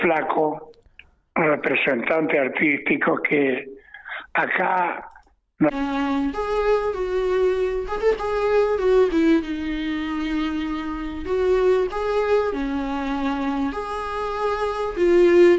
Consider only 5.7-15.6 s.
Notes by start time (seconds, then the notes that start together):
5.70 C#4
6.33 G#4
6.93 F#4
7.87 G#4
8.00 A4
8.18 G#4
8.78 F#4
9.11 E4
9.42 D#4
11.25 F#4
11.91 G#4
12.52 C#4
13.72 G#4
14.96 F4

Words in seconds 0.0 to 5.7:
flaco representante artístico que acá no